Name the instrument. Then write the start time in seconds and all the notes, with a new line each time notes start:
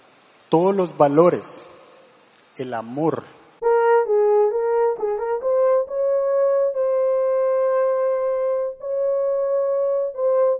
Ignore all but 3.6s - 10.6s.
horn
3.62 A#4
4.06 G#4
4.51 A#4
4.98 G#4
5.18 A#4
5.41 C5
5.87 C#5
6.74 C5
8.79 C#5
10.14 C5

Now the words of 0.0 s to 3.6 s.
todos los valores, el amor